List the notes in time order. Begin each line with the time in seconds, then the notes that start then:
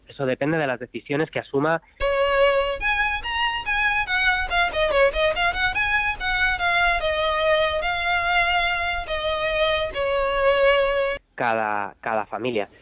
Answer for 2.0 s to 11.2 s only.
2.00 C#5
2.80 G#5
3.23 A#5
3.65 G#5
4.06 F#5
4.50 F5
4.72 D#5
4.91 C#5
5.13 D#5
5.35 F5
5.53 F#5
5.74 G#5
6.20 F#5
6.58 F5
7.00 D#5
7.81 F5
9.07 D#5
9.94 C#5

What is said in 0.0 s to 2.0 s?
Eso depende de las decisiones que asuma